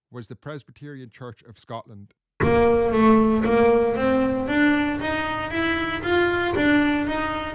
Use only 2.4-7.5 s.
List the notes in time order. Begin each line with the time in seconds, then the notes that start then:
2.42 A#3
2.92 A3
3.44 A#3
3.96 C4
4.47 D4
5.00 D#4
5.50 E4
6.02 F4
6.56 D4
7.06 D#4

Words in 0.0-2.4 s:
was the Presbyterian Church of Scotland.